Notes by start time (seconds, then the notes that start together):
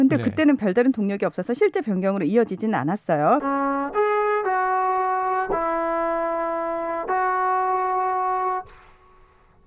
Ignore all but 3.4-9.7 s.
3.40 C#4
3.94 G#4
4.44 F#4
5.51 E4
7.07 F#4